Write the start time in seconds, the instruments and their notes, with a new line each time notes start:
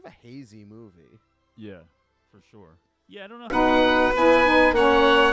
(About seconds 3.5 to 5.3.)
3.50 bassoon B2, saxophone D#4, violin B4, oboe F#5
4.15 bassoon B3, saxophone E4, oboe G#5
4.44 saxophone D#4
4.71 bassoon A#3, saxophone C#4, violin C#5, oboe F#5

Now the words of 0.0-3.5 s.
a hazy movie. Yeah, for sure. Yeah, I don't know